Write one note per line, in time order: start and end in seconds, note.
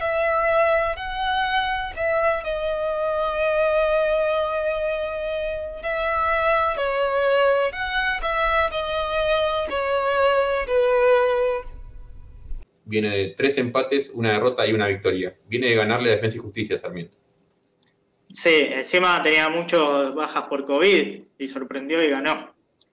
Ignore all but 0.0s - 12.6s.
0.00 0.96 E5
0.96 1.93 F#5
1.96 2.43 E5
2.43 5.82 D#5
5.82 6.77 E5
6.77 7.72 C#5
7.72 8.20 F#5
8.22 8.70 E5
8.71 9.67 D#5
9.70 10.66 C#5
10.66 11.63 B4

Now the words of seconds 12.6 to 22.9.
viene de tres empates, una derrota y una victoria. Viene de ganarle a Defensa y Justicia Sarmiento. Sí, encima tenía muchas bajas por COVID y sorprendió y ganó.